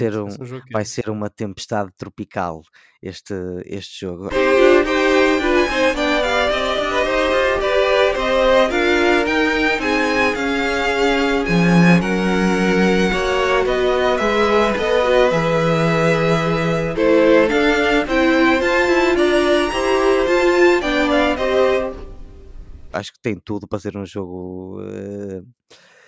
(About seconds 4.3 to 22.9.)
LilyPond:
<<
  \new Staff \with { instrumentName = "violin" } { \time 4/4 \tempo 4 = 109 c''4 g''4~ g''16 gis''8. g''8 f''8 | dis''2 d''4 dis''4 | f''4 g''4 gis''4 f''4~ | f''4 gis''4 fis''2~ |
fis''4 dis''4 e''4 dis''4 | e''2. c''4 | f''4 g''4 a''4 ais''4~ | ais''4 a''4 g''8 f''8 dis''4 | }
  \new Staff \with { instrumentName = "violin" } { \time 4/4 g'4 c''4 b'8 c''8 d''4~ | d''8. b'16 c''4 b'4 c''4 | ais'2 gis'2~ | gis'2 ais'2 |
cis''4 b'2.~ | b'2. a'4~ | a'4 c''2 d''4 | c''2 d''4 c''4 | }
  \new Staff \with { instrumentName = "viola" } { \time 4/4 dis'8 f'8 g'4 f'8 dis'8 d'8 g'8~ | g'1 | f'4 dis'2 cis'4~ | cis'1 |
fis'2 gis'4 a'8 fis'8 | gis'2. e'4 | d'4 e'4 f'2 | g'4 f'4 d'4 g'4 | }
  \new Staff \with { instrumentName = "cello" } { \time 4/4 c'8 d'8 dis'4 d'8 c'8 b4 | c'8 d'8 dis'8 f'8 g'4 c'4 | d'4 dis'4 c'4 cis'4~ | cis'4 f4 fis2 |
ais4 b4 gis4 b4 | e2. a4 | d'4 c'4 f'8 e'8 d'4 | e'4 f'4 b4 c'4 | }
>>